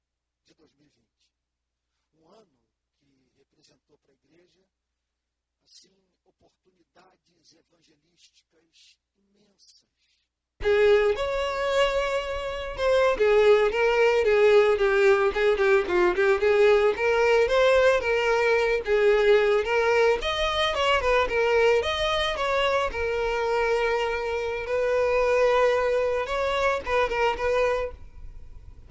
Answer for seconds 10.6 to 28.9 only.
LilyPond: \new Staff \with { instrumentName = "violin" } { \time 4/4 \tempo 4 = 111 gis'4 cis''2. | c''8. gis'4 ais'4 gis'4 g'16~ | g'8. gis'8 g'8 f'8 g'8 gis'4 ais'16~ | ais'8. c''4 ais'4. gis'8.~ |
gis'8. ais'4 dis''4 cis''8 b'8 ais'16~ | ais'8. dis''4 cis''4 ais'4~ ais'16~ | ais'2 b'2~ | b'4 cis''4 b'8 ais'8 b'4 | }